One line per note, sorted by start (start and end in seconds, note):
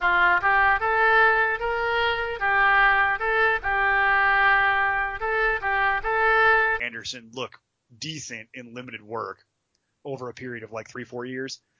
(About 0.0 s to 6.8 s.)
0.00 0.40 F4
0.41 0.79 G4
0.79 1.59 A4
1.59 2.39 A#4
2.39 3.19 G4
3.19 3.59 A4
3.62 5.20 G4
5.20 5.60 A4
5.61 6.01 G4
6.03 6.80 A4